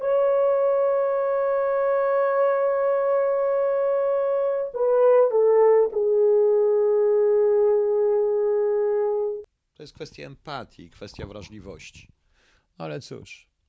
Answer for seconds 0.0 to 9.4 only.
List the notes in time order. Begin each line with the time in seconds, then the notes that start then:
0.00 C#5
4.73 B4
5.30 A4
5.92 G#4